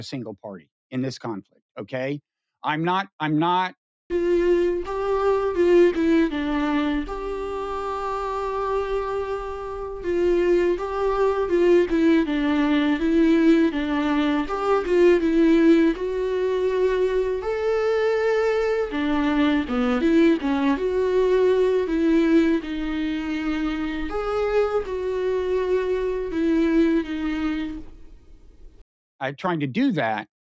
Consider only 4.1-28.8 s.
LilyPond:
\new Staff \with { instrumentName = "viola" } { \time 4/4 \tempo 4 = 81 f'4 g'4 f'8 e'8 d'4 | g'1 | f'4 g'4 f'8 e'8 d'4 | e'4 d'4 g'8 f'8 e'4 |
fis'2 a'2 | d'4 b8 e'8 cis'8 fis'4. | e'4 dis'2 gis'4 | fis'2 e'4 dis'4 | }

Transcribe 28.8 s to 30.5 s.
uh, trying to do that.